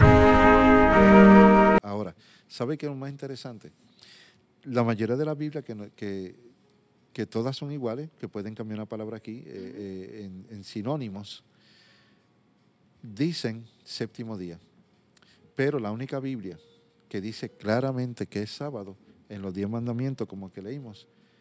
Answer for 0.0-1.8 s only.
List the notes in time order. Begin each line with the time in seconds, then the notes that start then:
0.00 G#3 C4 D#4 G#4
0.91 G3 A#3 A#4